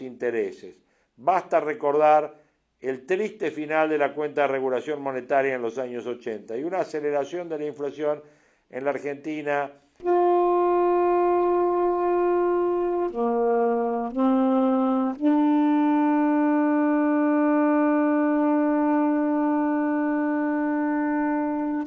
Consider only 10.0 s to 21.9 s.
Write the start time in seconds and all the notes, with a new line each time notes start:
10.00 F4
13.10 A#3
14.11 C4
15.15 D4